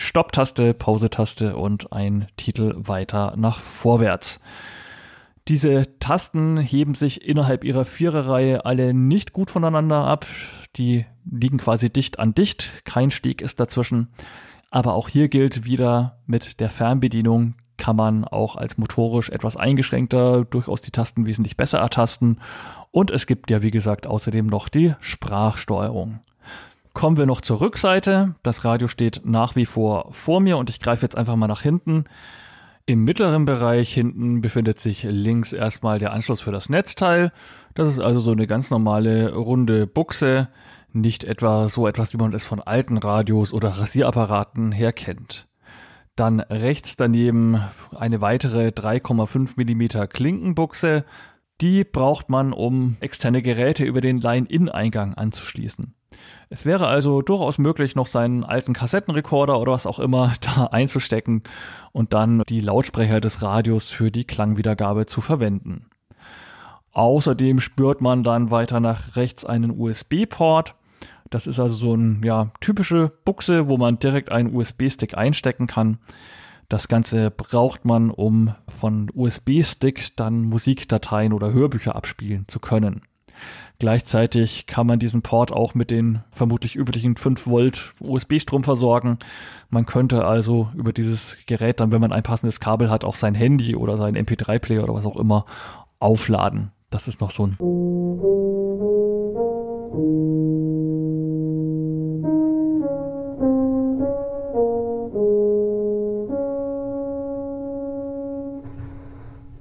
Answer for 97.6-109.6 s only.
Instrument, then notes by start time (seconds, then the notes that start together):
tuba
97.60 F3
98.21 G3
98.79 G#3
99.34 A#3
99.93 D#3
102.23 D#4
102.79 C#4
103.39 C4
103.99 C#4
104.53 A#3
105.13 G#3
106.28 C#4